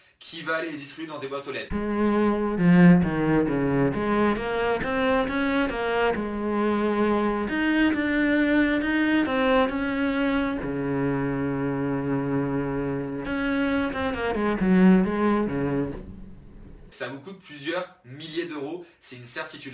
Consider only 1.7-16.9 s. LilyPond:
\new Staff \with { instrumentName = "cello" } { \time 4/4 \tempo 4 = 135 gis2 f4 dis4 | cis4 gis4 ais4 c'4 | cis'4 ais4 gis2~ | gis4 dis'4 d'2 |
dis'4 c'4 cis'2 | cis1~ | cis2 cis'4. c'8 | ais8 gis8 fis4 gis4 cis4 | }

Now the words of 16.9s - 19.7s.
Ça vous coûte plusieurs milliers d'euros, c'est une certitude.